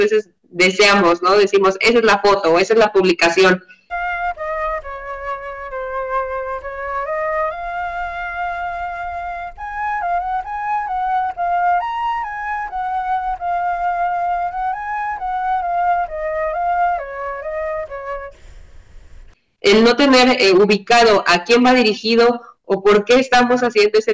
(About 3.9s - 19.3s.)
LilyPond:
\new Staff \with { instrumentName = "flute" } { \time 4/4 \tempo 4 = 133 f''4 dis''4 cis''2 | c''2 cis''4 dis''4 | f''1~ | f''8 gis''4 f''8 fis''8 gis''4 fis''8~ |
fis''8 f''4 ais''4 gis''4 fis''8~ | fis''4 f''2~ f''8 fis''8 | gis''4 fis''4 f''4 dis''4 | f''4 cis''4 dis''4 cis''4 | }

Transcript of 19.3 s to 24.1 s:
El no tener eh, ubicado a quién va dirigido o por qué estamos haciendo ese